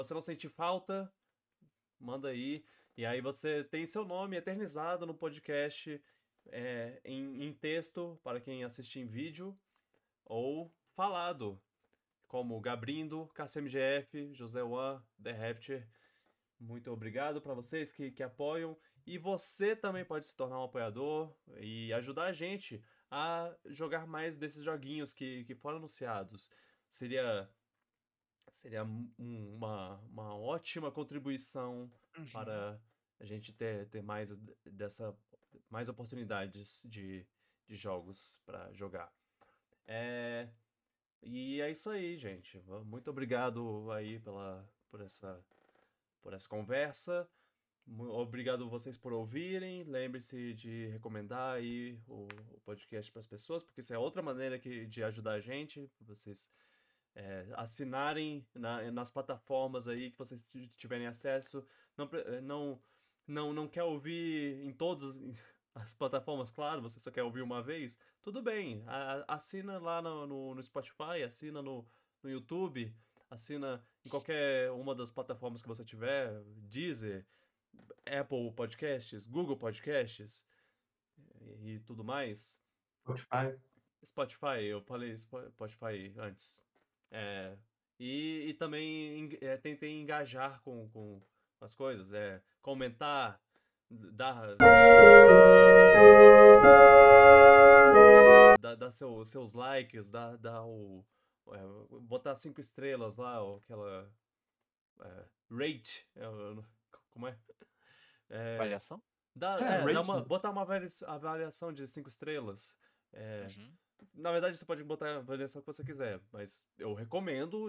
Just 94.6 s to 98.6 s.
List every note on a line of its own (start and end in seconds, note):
94.60 94.95 A#3
94.60 95.94 A#4
94.60 95.93 C#5
94.60 95.26 F5
94.99 95.27 G#3
95.27 95.93 F#3
95.27 96.59 D#5
95.94 96.60 G#3
95.94 98.24 G#4
95.94 96.62 C5
96.62 97.91 C#4
96.62 97.93 C#5
96.62 97.93 F5
97.91 98.56 G#3
97.91 98.56 B4
97.91 98.56 D#5
98.25 98.56 F#4